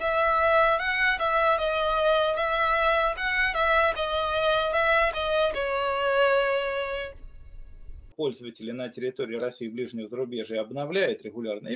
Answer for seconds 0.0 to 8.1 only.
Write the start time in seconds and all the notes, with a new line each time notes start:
0.00 E5
0.79 F#5
1.18 E5
1.58 D#5
2.36 E5
3.17 F#5
3.54 E5
3.95 D#5
4.73 E5
5.13 D#5
5.54 C#5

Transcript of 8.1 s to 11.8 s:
пользователей на территории России и ближнего зарубежья обновляет регулярно, и